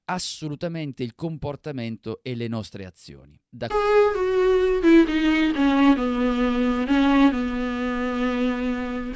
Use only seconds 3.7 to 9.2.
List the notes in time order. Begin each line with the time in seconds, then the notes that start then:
3.70 G#4
4.14 F#4
4.82 E4
5.07 D#4
5.55 C#4
5.96 B3
6.87 C#4
7.31 B3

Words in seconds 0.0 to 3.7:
assolutamente il comportamento e le nostre azioni. Da